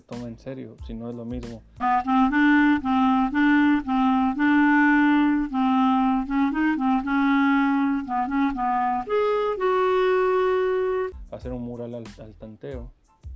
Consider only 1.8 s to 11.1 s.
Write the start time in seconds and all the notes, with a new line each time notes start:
1.80 B3
2.04 C4
2.29 D4
2.81 C4
3.31 D4
3.84 C4
4.35 D4
5.50 C4
6.26 C#4
6.51 D#4
6.76 C4
7.03 C#4
8.05 B3
8.27 C#4
8.53 B3
9.06 G#4
9.57 F#4